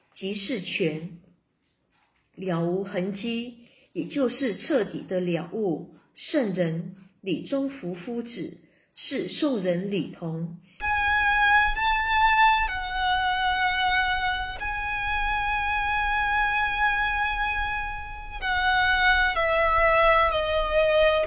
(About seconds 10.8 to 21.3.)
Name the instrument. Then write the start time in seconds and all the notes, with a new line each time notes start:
violin
10.80 G#5
11.75 A5
12.67 F#5
14.59 G#5
18.40 F#5
19.35 E5
20.30 D#5